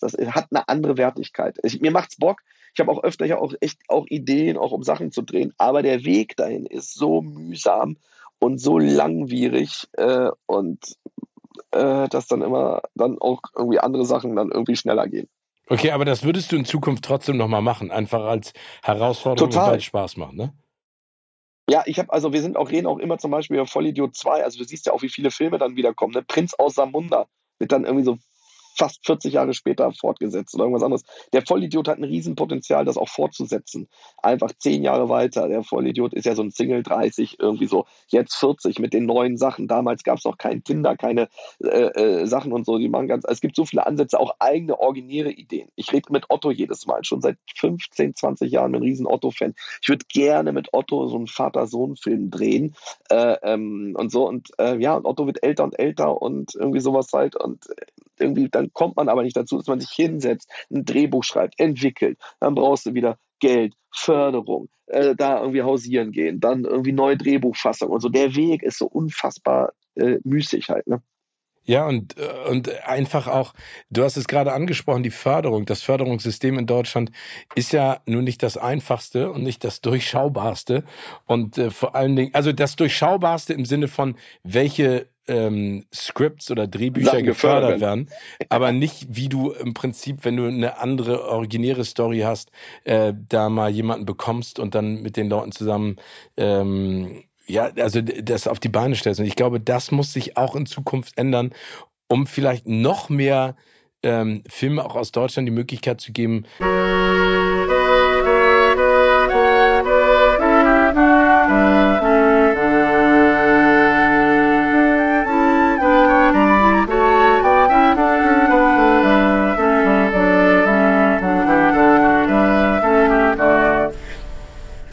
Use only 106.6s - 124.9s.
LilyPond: <<
  \new Staff \with { instrumentName = "flute" } { \time 4/4 \tempo 4 = 111 cis''2 dis''4 e''4 | dis''4 fis''4 d''4 e''4 | fis''4 e''2 fis''4~ | fis''2.~ fis''8 g''8 |
a''4 g''4 ais''16 b''8 ais''16 a''4 | g''4 fis''2 e''4~ | e''4 d''4 e''4 fis''4~ | fis''4 e''2 d''4 | }
  \new Staff \with { instrumentName = "oboe" } { \time 4/4 ais'2 b'4 cis''4 | b'4 cis''4 b'4 a'8 g'8 | fis'4 b'4 a'2~ | a'1~ |
a'4 b'8 cis''8 d''4 cis''4 | d''8 e''8 a'4 b'2 | a'2.~ a'8 g'8 | a'8 fis'8 b'4 a'8 g'8 fis'4 | }
  \new Staff \with { instrumentName = "clarinet" } { \time 4/4 fis'1~ | fis'2. e'4 | d'2 cis'4 d'4~ | d'1 |
e'4 d'4. e'8 fis'4~ | fis'8 e'8 d'2. | cis'4 d'4 cis'4 d'4~ | d'2 cis'4 a4 | }
  \new Staff \with { instrumentName = "bassoon" } { \time 4/4 fis2 b4 ais4 | b4 ais4 b4 cis'4 | d'4 g4 a4 d4~ | d2. d'4 |
cis'4 b4 g4 a4 | b8 cis'8 d'8 cis'8 b8 a8 g4 | a8 g8 fis4 g4 fis8 e8 | d4 g4 a4 d4 | }
>>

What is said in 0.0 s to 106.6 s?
Das hat eine andere Wertigkeit. Ich, mir macht's Bock. Ich habe auch öfter ja auch echt auch Ideen, auch um Sachen zu drehen. Aber der Weg dahin ist so mühsam und so langwierig äh, und äh, dass dann immer dann auch irgendwie andere Sachen dann irgendwie schneller gehen. Okay, aber das würdest du in Zukunft trotzdem nochmal machen, einfach als Herausforderung, Total. weil es Spaß macht, ne? Ja, ich habe, also wir sind auch, reden auch immer zum Beispiel über Vollidiot 2, also du siehst ja auch, wie viele Filme dann wiederkommen, ne? Prinz aus Samunda wird dann irgendwie so fast 40 Jahre später fortgesetzt oder irgendwas anderes. Der Vollidiot hat ein Riesenpotenzial, das auch fortzusetzen. Einfach zehn Jahre weiter. Der Vollidiot ist ja so ein Single 30, irgendwie so. Jetzt 40 mit den neuen Sachen. Damals gab es noch kein Kinder, keine äh, äh, Sachen und so. Die machen ganz, es gibt so viele Ansätze, auch eigene, originäre Ideen. Ich rede mit Otto jedes Mal, schon seit 15, 20 Jahren, bin ein riesen Otto-Fan. Ich würde gerne mit Otto so einen Vater-Sohn-Film drehen äh, ähm, und so. Und äh, ja, und Otto wird älter und älter und irgendwie sowas halt. Und irgendwie, dann kommt man aber nicht dazu, dass man sich hinsetzt, ein Drehbuch schreibt, entwickelt. Dann brauchst du wieder Geld, Förderung, äh, da irgendwie hausieren gehen, dann irgendwie neue Drehbuchfassung und so. Der Weg ist so unfassbar äh, müßig halt, ne? Ja, und, und einfach auch, du hast es gerade angesprochen, die Förderung. Das Förderungssystem in Deutschland ist ja nun nicht das einfachste und nicht das durchschaubarste. Und äh, vor allen Dingen, also das durchschaubarste im Sinne von, welche ähm, Scripts oder Drehbücher Sachen gefördert gefördert werden, aber nicht wie du im Prinzip, wenn du eine andere originäre Story hast, äh, da mal jemanden bekommst und dann mit den Leuten zusammen ähm, ja, also das auf die Beine stellst. Und ich glaube, das muss sich auch in Zukunft ändern, um vielleicht noch mehr ähm, Filme auch aus Deutschland die Möglichkeit zu geben,